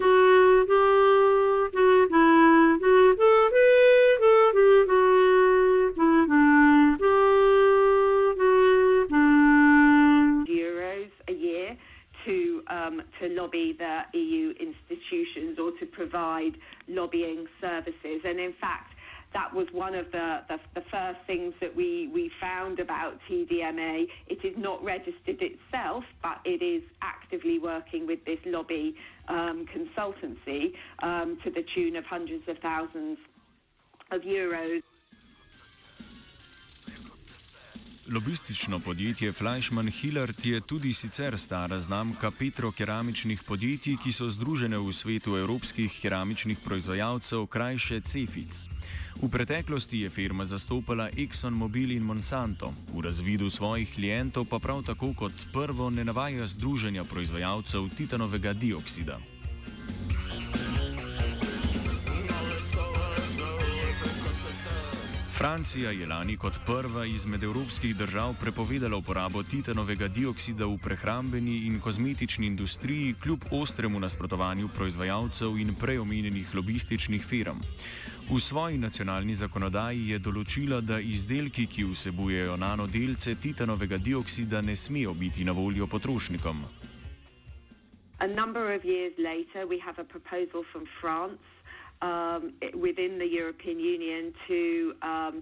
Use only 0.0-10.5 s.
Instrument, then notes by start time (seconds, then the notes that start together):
clarinet
0.00 F#4
0.66 G4
1.72 F#4
2.09 E4
2.79 F#4
3.16 A4
3.51 B4
4.19 A4
4.53 G4
4.86 F#4
5.96 E4
6.27 D4
6.99 G4
8.36 F#4
9.09 D4